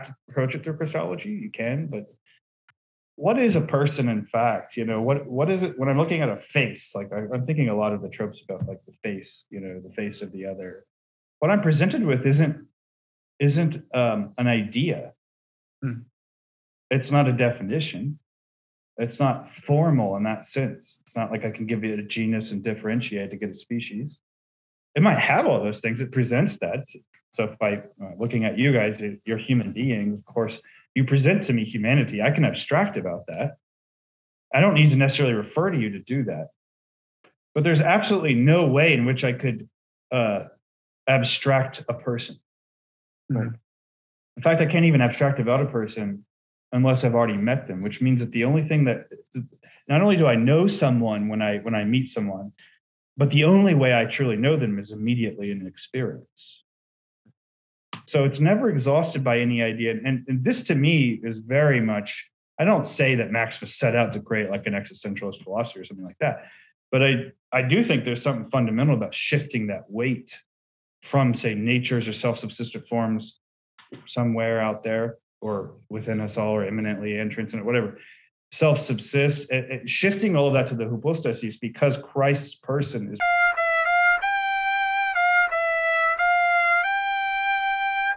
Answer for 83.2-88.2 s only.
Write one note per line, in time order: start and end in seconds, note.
83.20 83.53 F5
83.56 83.85 E5
83.85 84.18 F5
84.21 85.15 G5
85.15 85.47 F5
85.50 86.16 E5
86.18 86.83 F5
86.83 88.15 G5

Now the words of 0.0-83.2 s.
to approach it through Christology. You can, but what is a person in fact? You know, what what is it when I'm looking at a face? Like I, am thinking a lot of the tropes about like the face, you know, the face of the other. What I'm presented with isn't isn't um, an idea. Hmm. It's not a definition. It's not formal in that sense. It's not like I can give you a genus and differentiate to get a species it might have all those things. It presents that. So by uh, looking at you guys, you're human beings. Of course, you present to me humanity. I can abstract about that. I don't need to necessarily refer to you to do that. But there's absolutely no way in which I could uh, abstract a person. Right. In fact, I can't even abstract about a person unless I've already met them, which means that the only thing that not only do I know someone when I when I meet someone, but the only way I truly know them is immediately in an experience. So it's never exhausted by any idea. And, and this to me is very much, I don't say that Max was set out to create like an existentialist philosophy or something like that. But I, I do think there's something fundamental about shifting that weight from, say, natures or self subsistent forms somewhere out there or within us all or immanently entrance and whatever self subsist eh, eh, shifting all of that to the hypostasis because christ's person is